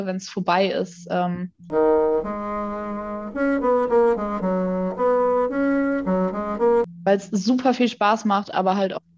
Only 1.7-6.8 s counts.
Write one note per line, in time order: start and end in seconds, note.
1.70 2.23 D#3
2.23 3.31 G#3
3.34 3.60 C#4
3.60 3.87 B3
3.89 4.15 A#3
4.15 4.40 G#3
4.40 4.94 F#3
4.96 5.49 B3
5.49 6.03 C#4
6.05 6.31 F#3
6.31 6.58 G#3
6.58 6.84 A#3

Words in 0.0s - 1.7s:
wenn es vorbei ist, ähm,